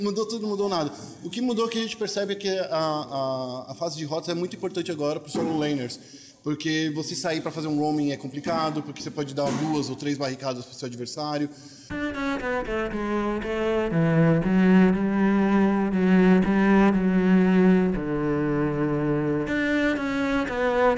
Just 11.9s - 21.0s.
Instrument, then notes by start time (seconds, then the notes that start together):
cello
11.90 D4
12.15 C#4
12.40 B3
12.66 A3
12.91 G#3
13.42 A3
13.91 E3
14.44 F#3
14.93 G3
15.92 F#3
16.44 G3
16.93 F#3
17.95 D3
19.47 D4
19.96 C#4
20.48 B3